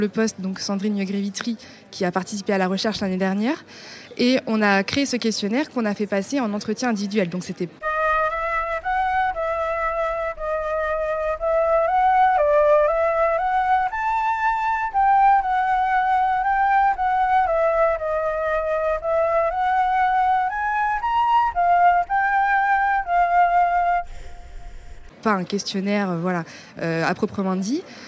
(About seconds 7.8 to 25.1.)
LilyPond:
\new Staff \with { instrumentName = "flute" } { \time 4/4 \tempo 4 = 118 dis''4 e''4 fis''4 e''4~ | e''4 dis''2 e''4 | fis''4 d''4 e''4 fis''4 | a''2 g''4 fis''4~ |
fis''4 g''4 fis''4 e''4 | dis''2 e''4 fis''4~ | fis''4 gis''4 ais''4 f''4 | g''2 f''2 | }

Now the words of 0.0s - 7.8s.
le poste, donc Sandrine Yogrévitry, qui a participé à la recherche l'année dernière. Et on a créé ce questionnaire qu'on a fait passer en entretien individuel. Donc c'était